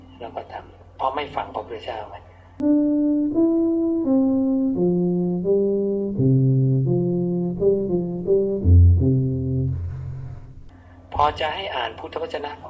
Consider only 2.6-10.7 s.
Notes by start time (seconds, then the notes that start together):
2.60 D4
3.33 E4
4.04 C4
4.75 F3
5.43 G3
6.17 C3
6.85 F3
7.60 G3
7.88 F3
8.25 G3
8.62 F2
8.99 C3